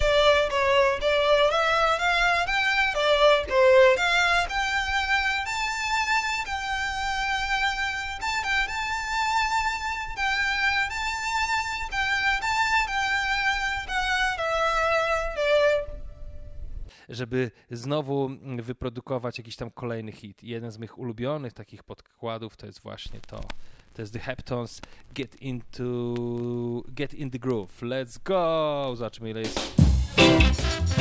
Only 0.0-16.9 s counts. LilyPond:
\new Staff \with { instrumentName = "violin" } { \time 4/4 \tempo 4 = 121 d''4 cis''4 d''4 e''4 | f''4 g''4 d''4 c''4 | f''4 g''2 a''4~ | a''4 g''2.~ |
g''8 a''8 g''8 a''2~ a''8~ | a''8 g''4. a''2 | g''4 a''4 g''2 | fis''4 e''2 d''4 | }